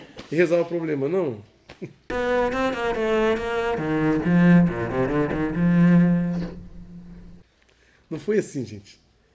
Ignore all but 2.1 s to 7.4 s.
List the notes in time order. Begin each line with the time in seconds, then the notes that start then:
2.10 B3
2.52 C4
2.73 A#3
2.95 A3
3.37 A#3
3.77 D#3
4.24 F3
4.69 A#2
4.90 C3
5.08 D3
5.32 D#3
5.55 F3